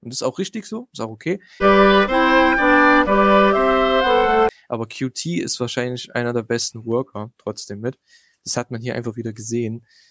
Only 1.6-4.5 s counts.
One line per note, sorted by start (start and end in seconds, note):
1.60 2.07 G3
1.60 2.06 G4
1.60 2.07 B4
1.60 2.09 D5
2.07 2.55 C4
2.07 2.57 E4
2.07 2.56 C5
2.07 3.05 G5
2.57 3.06 B3
2.57 3.06 D4
2.57 3.05 D5
3.05 3.54 G3
3.05 4.04 G4
3.05 3.54 B4
3.05 3.52 D5
3.52 4.03 C4
3.52 4.49 C5
3.52 4.00 E5
4.00 4.26 B3
4.00 4.49 A4
4.00 4.49 F#5
4.26 4.49 A3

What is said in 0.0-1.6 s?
Und das ist auch richtig so, ist auch okay.